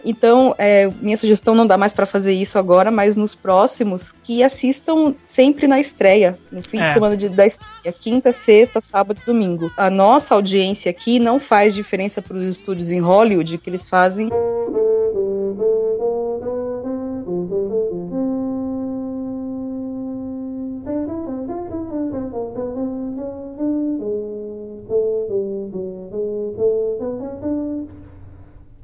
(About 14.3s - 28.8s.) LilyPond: \new Staff \with { instrumentName = "tuba" } { \time 4/4 \tempo 4 = 142 ais4 a4 g4 a4 | ais4 b4 c'4 f8 g8 | a8 f8 c'2.~ | c'2.~ c'8 d'8 |
e'8 c'8 f'8 e'8 d'8 c'8 ais8 b8 | c'4 cis'4 d'4 gis4~ | gis4 a4 g4 fis4 | gis4 a4 b8 cis'8 d'4 | }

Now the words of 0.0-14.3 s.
Então, é, minha sugestão não dá mais pra fazer isso agora, mas nos próximos que assistam sempre na estreia, no fim É. de semana de, da estreia, quinta, sexta, sábado e domingo. A nossa audiência aqui não faz diferença para os estúdios em Hollywood que eles fazem,